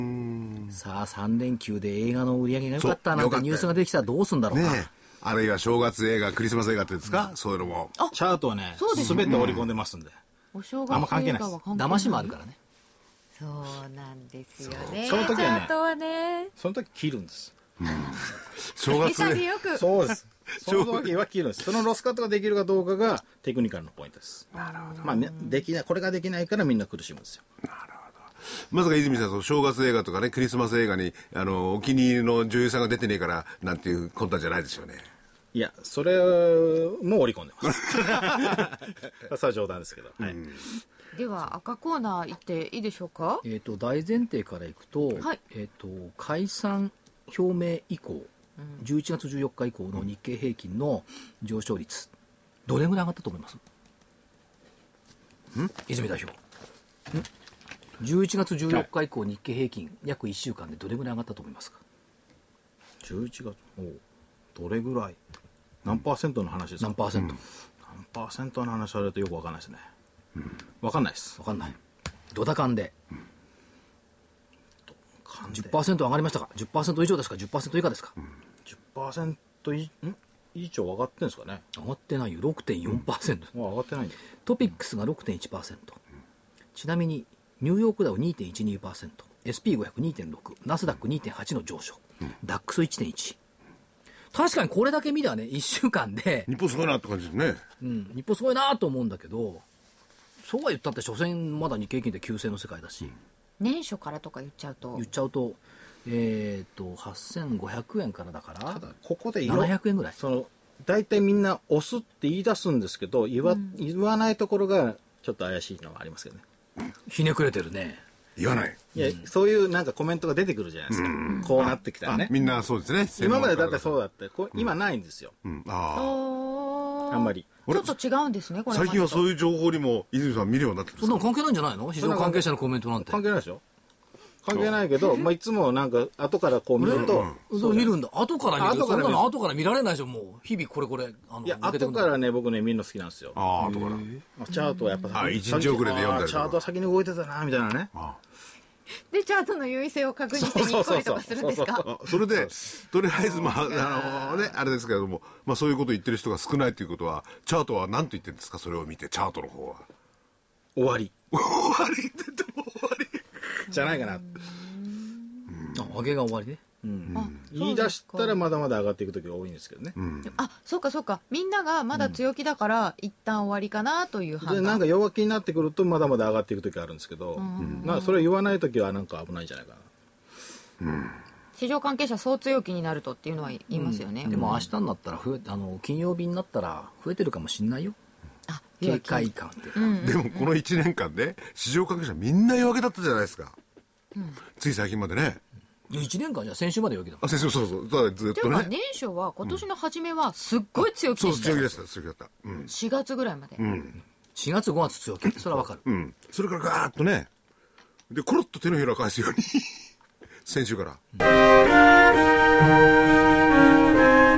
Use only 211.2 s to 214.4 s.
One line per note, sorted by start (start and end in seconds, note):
211.20 211.65 C4
211.20 211.65 G4
211.20 211.66 C5
211.20 211.66 D#5
211.65 212.11 D4
211.65 212.13 F4
211.65 213.92 A#4
211.65 212.14 F5
212.14 212.59 D#4
212.14 214.38 D#4
212.14 213.95 G5
212.60 213.05 D#3
213.05 213.49 D#4
213.49 213.95 C#4
213.92 214.38 C4
213.92 214.38 C5
213.92 214.38 G#5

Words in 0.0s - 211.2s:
さあ、3連休で映画の売り上げが良かったなんてニュースが出てきたらどうすんだろうか。ねえ。あるいは正月映画、クリスマス映画っていうんですか、そういうのも。チャートはね、そうですすべて織り込んでますんで。お正あんま月関係ないです映画は関係ない騙しもあるからね。そうなんですよねその時はねチャートはねその時切るんです。正月映 潔くそうです。その時は切るんです。そのロスカットができるかどうかがテクニカルのポイントです。なるほど。まあ、ねできない、これができないからみんな苦しむんですよ。まさか泉さん、その正月映画とかね、クリスマス映画に、あの、お気に入りの女優さんが出てねえから、なんていう魂胆じゃないですよね。いや、それも織り込んでます。それは冗談ですけど。はい。では赤コーナー行っていいでしょうか？えっ、と、大前提からいくと、はいえっ、と、解散表明以降、11月14日以降の日経平均の 上昇率、どれぐらい上がったと思います？泉代表。ん？?11 月14日以降、日経平均、約1週間でどれぐらい上がったと思いますか？11月おう どれぐらい？何パーセントの話ですか？何パーセント、何パーセントの話されるとよくわかんないですね。わかんないです。わかんない。ドタカンで。感じで10%上がりましたか ?10% 以上ですか ?10% 以下ですか、10%以ん？以上上がってんですかね？上がってないよ。6.4%。もう上がってない。トピックスが6.1%。ちなみに、ニューヨークダウ2.12%、SP500.2.6、ナスダック2.8の上昇、ダックス1.1。確かにこれだけ見ればね、1週間で、日本すごいなって感じですね。うん、日本すごいなと思うんだけど、そうは言ったって、所詮まだ日経平均で急性の世界だし、年初からとか言っちゃうと言っちゃうと、えっ、と、8500円からだから、ただ、ここで色700円ぐらい。その、大体みんな押すって言い出すんですけど、言わ、言わないところがちょっと怪しいのはありますけどね。ひねくれてるね。言わない。いや、そういうなんかコメントが出てくるじゃないですか。こうなってきたらね。みんなそうですね。今までだってそうう。だって、こう今ないんですよ。うん、あんまり。ちょっと違うんですねこれ最近はうそういう情報にも泉さん見るようになってるんですか？そんなの関係ないんじゃないの？市場関係者のコメントなんて。関係ないですよ。関係ないけど、まあ、いつもなんか、後からこう見ると、そう見るんだ。後から見る。後から見るそんなの後から見られないでしょ、もう。日々これこれ。あのいや、後からね、僕ね、見るの好きなんですよ。ああ、後から。まあチャートはやっぱあ一日遅れで読んだりとかあーチャートは先に動いてたな、みたいなね。でチャートの優位性を確認してに行ったりとかするんですか？あそれで、とりあえず、まあ、あのね、あれですけれども、まあそういうこと言ってる人が少ないということは、チャートは何と言ってるんですか？それを見て、チャートの方は。終わり。終わりって。じゃないかな。あ、上げが終わりね。あ言い出したらまだまだ上がっていく時が多いんですけどね。あそうかそうか。みんながまだ強気だから、一旦終わりかなという判で、断なんか弱気になってくると、まだまだ上がっていく時あるんですけど、まあ、それを言わない時はなんか危ないんじゃないかな。市場関係者そう強気になるとっていうのは言いますよね、でも明日になったら増え、あの、金曜日になったら増えてるかもしんないよ。あ警戒感って。でもこの1年間で、市場関係者みんな弱気だったじゃないですか。つい最近までね。いや、1年間じゃ先週まで弱気だもん。あ、先生、そうそう。だからずっとね。年初は今年の初めはすっごい強気そう、でしたよ、強気でした、強気だった。うん。4月ぐらいまで、4月5月強気。それはわかる。うん。それからガーッとね。で、コロッと手のひらを返すように。先週から。